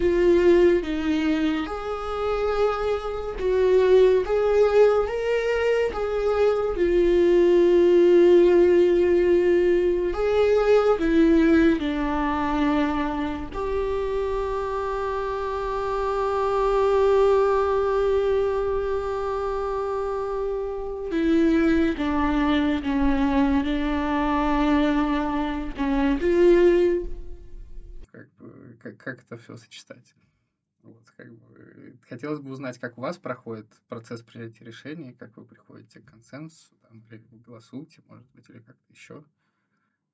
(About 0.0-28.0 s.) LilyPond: \new Staff \with { instrumentName = "viola" } { \time 4/4 \tempo 4 = 71 f'4 dis'4 gis'2 | fis'4 gis'4 ais'4 gis'4 | f'1 | gis'4 e'4 d'2 |
g'1~ | g'1~ | g'4 e'4 d'4 cis'4 | d'2~ d'8 cis'8 f'4 | }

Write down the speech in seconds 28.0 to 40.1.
Как, как, как это все сочетать? Вот, как бы, хотелось бы узнать, как у вас проходит процесс принятия решений, как вы приходите к консенсусу, там, или вы голосуете, может быть, или как-то еще.